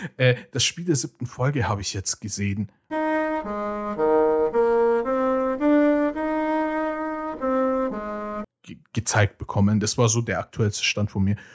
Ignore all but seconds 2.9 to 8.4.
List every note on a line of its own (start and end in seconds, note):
2.90 3.44 D#4
3.44 3.96 G#3
3.96 4.50 D#3
4.52 5.04 A#3
5.04 5.58 C4
5.59 6.13 D4
6.14 7.36 D#4
7.40 7.90 C4
7.90 8.44 G#3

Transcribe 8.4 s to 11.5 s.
ge gezeigt bekommen. Das war so der aktuellste Stand von mir.